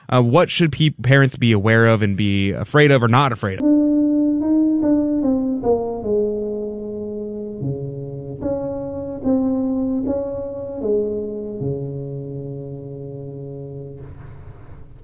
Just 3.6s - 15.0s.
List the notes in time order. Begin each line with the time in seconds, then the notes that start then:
3.60 D4
4.40 D#4
4.82 D4
5.22 C4
5.63 A#3
6.02 G#3
7.60 C#3
8.41 C#4
9.24 C4
10.06 C#4
10.81 G#3
11.60 C#3